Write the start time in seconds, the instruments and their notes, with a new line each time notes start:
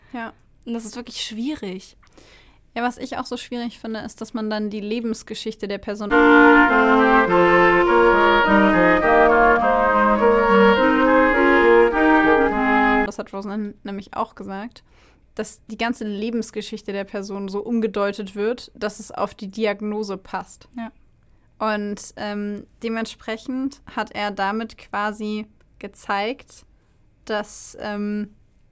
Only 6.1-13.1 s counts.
6.10 bassoon A#3, clarinet D4, oboe F4, flute A#4
6.68 bassoon A3, clarinet C4, flute C5
6.98 oboe G4
7.26 bassoon F3, clarinet F4, oboe A4
7.85 bassoon A#3, oboe A#4, flute C#5
8.11 bassoon G#3
8.43 bassoon G3, clarinet D#4, flute D#5
8.72 bassoon F3, oboe G#4
9.01 bassoon D#3, clarinet A#3, oboe G4
9.28 oboe F4, flute C#5
9.60 bassoon G#3, oboe D#4, flute C5
9.90 clarinet G#3
10.16 bassoon A#3, oboe A#4, flute C#5
10.47 clarinet G3
10.75 bassoon C4, clarinet D#4, flute C5
11.05 oboe G#4
11.31 bassoon C#4, clarinet F4, flute A#4
11.60 bassoon A#3
11.90 clarinet D#4, bassoon D#4, oboe G4
12.23 bassoon D#3, flute G#4
12.35 clarinet C#4
12.49 bassoon G#3, clarinet C4, oboe G#4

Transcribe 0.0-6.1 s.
Ja. Und das ist wirklich schwierig. Ja, was ich auch so schwierig finde, ist, dass man dann die Lebensgeschichte der Person,